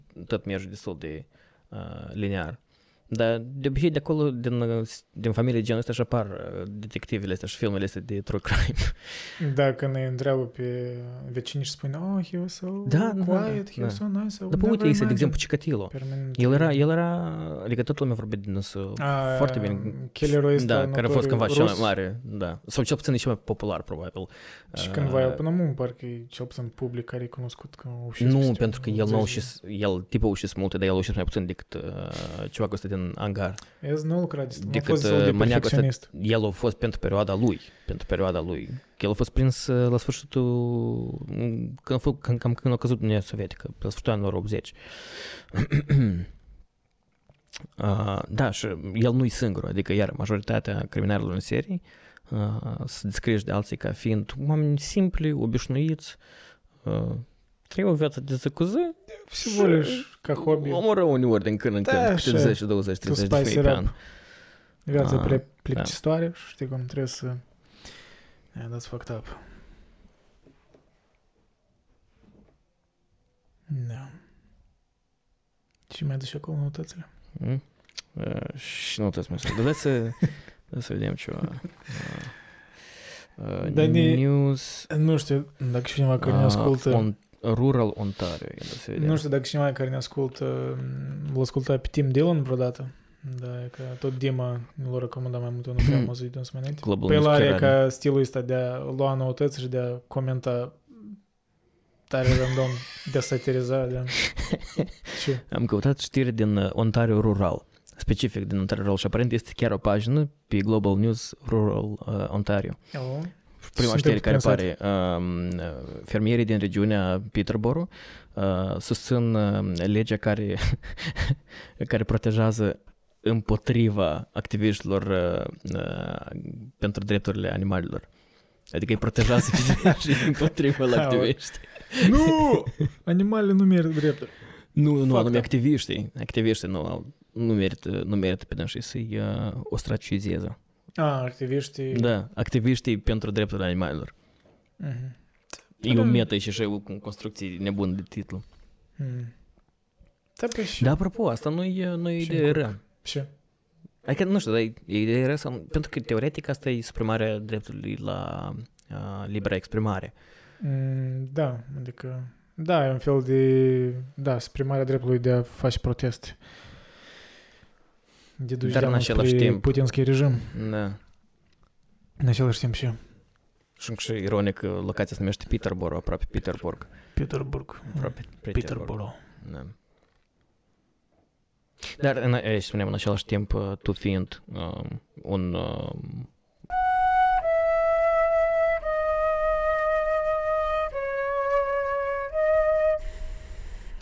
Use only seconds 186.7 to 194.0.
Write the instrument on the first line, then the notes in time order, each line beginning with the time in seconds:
flute
186.70 F#5
187.41 E5
188.81 D#5
190.92 C#5
192.30 D#5